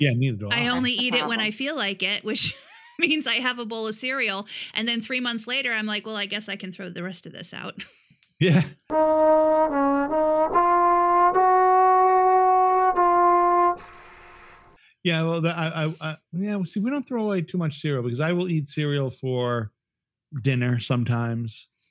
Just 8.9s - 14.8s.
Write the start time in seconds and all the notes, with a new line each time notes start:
8.90 D#4
9.69 C#4
10.09 D#4
10.53 F4
11.34 F#4
12.95 F4